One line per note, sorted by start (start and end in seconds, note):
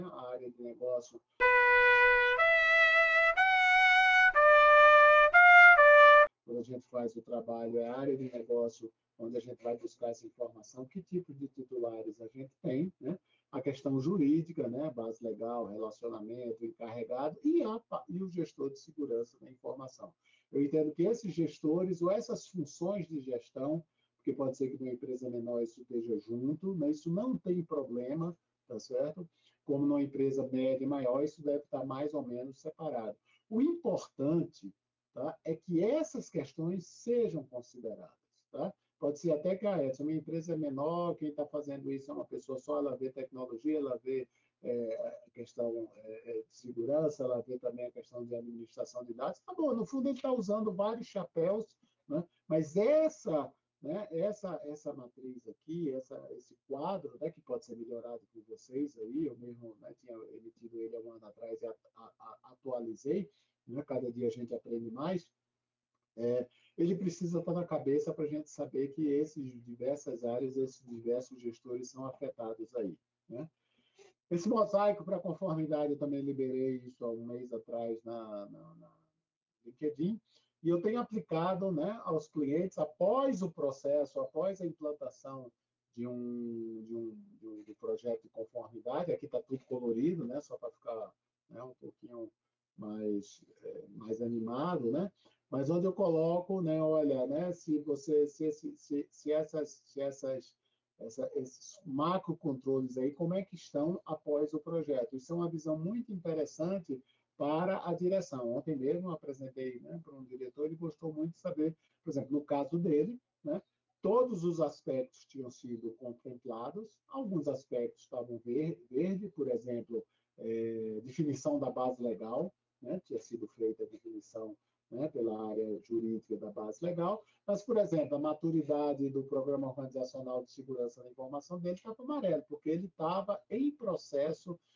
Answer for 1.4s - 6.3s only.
1.40 2.37 B4
2.37 3.35 E5
3.36 4.33 F#5
4.34 5.32 D5
5.33 5.76 F5
5.76 6.25 D5